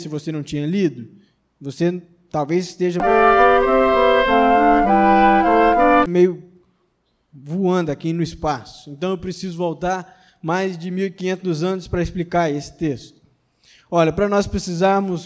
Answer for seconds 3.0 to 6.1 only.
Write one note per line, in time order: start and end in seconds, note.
3.00 3.34 A3
3.00 4.24 G4
3.00 3.60 D5
3.00 3.61 F5
3.36 3.65 B3
3.60 3.93 C4
3.60 4.82 C5
3.60 4.25 E5
3.93 4.23 B3
4.25 4.83 A3
4.25 4.55 C4
4.25 4.86 F5
4.55 4.85 D4
4.83 5.43 G3
4.83 5.76 E4
4.83 5.43 B4
4.83 5.42 G5
5.42 5.74 A3
5.42 5.74 C5
5.42 6.03 F5
5.74 6.04 B3
5.74 6.06 D4
5.74 6.06 D5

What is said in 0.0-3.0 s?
se você não tinha lido, você talvez esteja